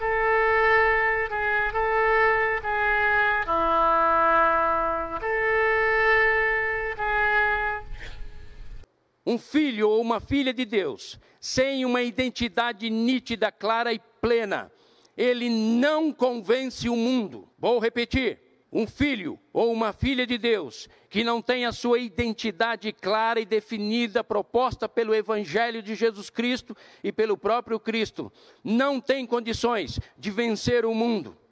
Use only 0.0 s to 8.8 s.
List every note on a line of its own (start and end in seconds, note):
0.00 1.30 A4
1.30 1.73 G#4
1.73 2.60 A4
2.63 3.46 G#4
3.46 5.20 E4
5.21 6.95 A4
6.97 7.84 G#4